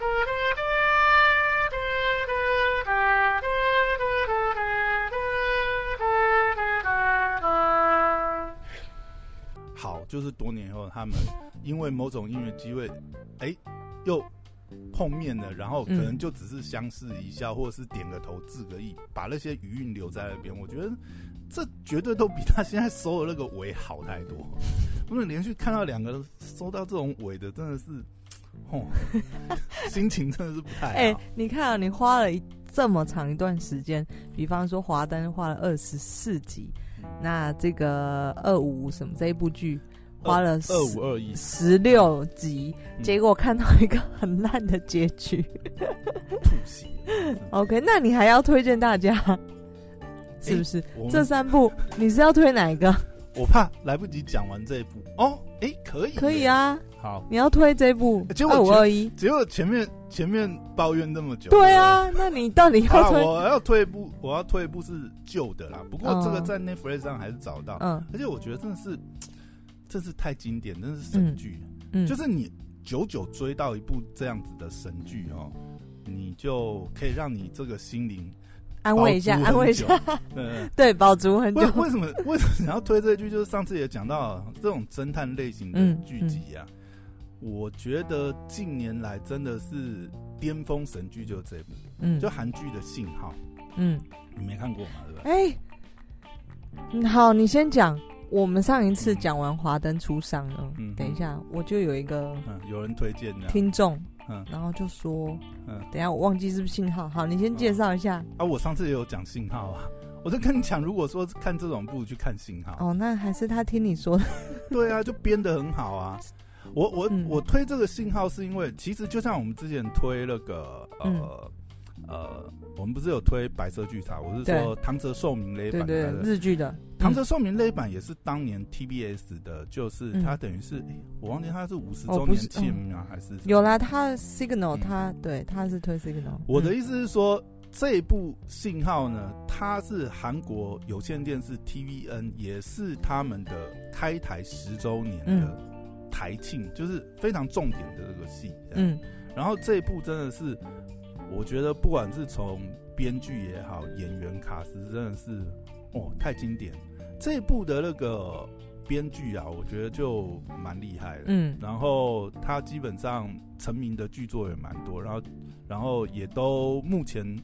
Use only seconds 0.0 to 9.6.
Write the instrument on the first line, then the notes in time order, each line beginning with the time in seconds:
oboe
0.00 A#4
0.25 C5
0.56 D5
1.71 C5
2.27 B4
2.85 G4
3.42 C5
3.98 B4
4.27 A4
4.54 G#4
5.11 B4
5.99 A4
6.56 G#4
6.83 F#4
7.41 E4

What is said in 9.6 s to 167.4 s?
好，就是多年以后他们因为某种因缘机会，哎、欸，又碰面了，然后可能就只是相视一笑，或者是点个头致个意，把那些余韵留在那边。我觉得。这绝对都比他现在收的那个尾好太多。不能连续看到两个人收到这种尾的，真的是，哦，心情真的是不太好。哎、欸，你看啊，你花了一这么长一段时间，比方说《华灯》花了二十四集，那这个二五什么这一部剧花了二五二一十六集，结果看到一个很烂的结局，吐血。OK，那你还要推荐大家？是不是？这三部你是要推哪一个？我怕来不及讲完这一部哦。哎，可以，可以啊。好，你要推这一部二五二一，结果前面前面抱怨那么久。对啊，那你到底要推？我要推一部，我要推一部是旧的啦。不过这个在 Netflix 上还是找到。嗯，而且我觉得真的是，真是太经典，真是神剧。嗯，就是你久久追到一部这样子的神剧哦，你就可以让你这个心灵。安慰一下，安慰一下，对对，饱足很久。为什么为什么你要推这一句？就是上次也讲到这种侦探类型的剧集啊，我觉得近年来真的是巅峰神剧，就是这部，嗯，就韩剧的《信号》，嗯，你没看过吗？对吧？哎，好，你先讲。我们上一次讲完《华灯初上》了，嗯，等一下我就有一个，有人推荐的听众。嗯，然后就说，嗯，等一下我忘记是不是信号？好，你先介绍一下。啊，我上次也有讲信号啊，我就跟你讲，如果说看这种，不如去看信号。哦，那还是他听你说的。对啊，就编的很好啊。我我、嗯、我推这个信号是因为，其实就像我们之前推那个呃。嗯呃，我们不是有推白色巨塔？我是说唐泽寿明那一版的日剧的。唐泽寿明那一版也是当年 TBS 的，就是它等于是、我忘记他是五十周年庆啊，还是有啦？他 Signal，他对他是推 Signal。我的意思是说，这一部信号呢，它是韩国有线电视 TVN，也是他们的 开台十周年的台庆，就是非常重点的这个戏。嗯，然后这一部真的是。我觉得不管是从编剧也好，演员卡司真的是哦太经典。这一部的那个编剧啊，我觉得就蛮厉害的。嗯，然后他基本上成名的剧作也蛮多，然后然后也都目前